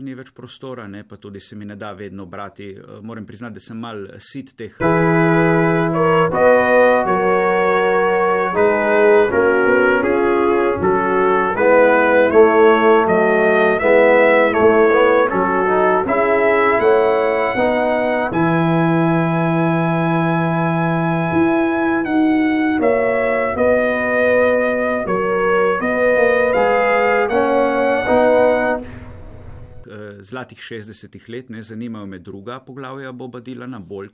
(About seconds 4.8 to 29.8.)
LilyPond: <<
  \new Staff \with { instrumentName = "trumpet" } { \time 4/4 \tempo 4 = 80 b'4. cis''8 dis''4 cis''4~ | cis''4 b'4 ais'4 gis'4 | a'4 b'4 cis''4 dis''4 | e''4 cis''4 a'4 e''4 |
fis''2 gis''2~ | gis''2. fis''4 | e''4 dis''2 cis''4 | dis''4 f''4 fis''2 | }
  \new Staff \with { instrumentName = "horn" } { \time 4/4 gis'4. ais'8 b'4 ais'4~ | ais'4 gis'4 fis'4 f'4 | fis'4 e'2 fis'4 | e'2 fis'4 gis'4 |
cis''4 b'2.~ | b'1 | cis''4 b'2 ais'4 | b'2 cis''4 b'4 | }
  \new Staff \with { instrumentName = "trombone" } { \time 4/4 e'2 fis'2~ | fis'4 dis'4 cis'2~ | cis'4 b4 a2 | b4 a8 b8 cis'8 dis'8 e'4~ |
e'4 dis'4 e'2~ | e'2. fis'4~ | fis'1~ | fis'4 gis'4 cis'4 dis'4 | }
  \new Staff \with { instrumentName = "tuba" } { \time 4/4 e2 b4 fis4~ | fis4 gis4 ais8 b8 cis'4 | fis4 gis4 a4 fis4 | gis4 a4 fis4 cis'4 |
a4 b4 e2~ | e2 e'4 dis'4 | ais4 b2 fis4 | b8 ais8 gis4 ais4 b4 | }
>>